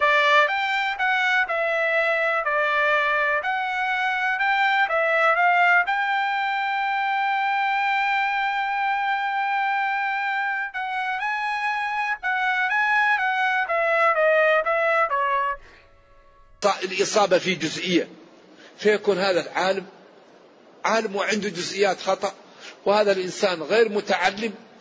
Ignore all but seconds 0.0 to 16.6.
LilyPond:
\new Staff \with { instrumentName = "trumpet" } { \time 4/4 \tempo 4 = 123 d''4 g''4 fis''4 e''4~ | e''4 d''2 fis''4~ | fis''4 g''4 e''4 f''4 | g''1~ |
g''1~ | g''2 fis''4 gis''4~ | gis''4 fis''4 gis''4 fis''4 | e''4 dis''4 e''4 cis''4 | }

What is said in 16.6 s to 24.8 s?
الإصابة في جزئية. فيكون هذا العالم عالم وعنده جزئيات خطأ وهذا الإنسان غير متعلم